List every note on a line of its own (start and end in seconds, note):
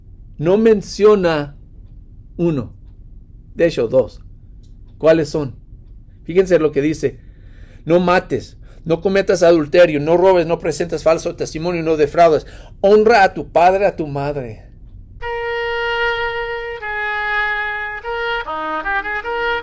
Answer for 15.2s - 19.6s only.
15.21 16.81 A#4
16.81 18.01 G#4
18.03 18.44 A#4
18.45 18.83 D#4
18.83 19.02 G4
19.02 19.22 G#4
19.23 19.62 A#4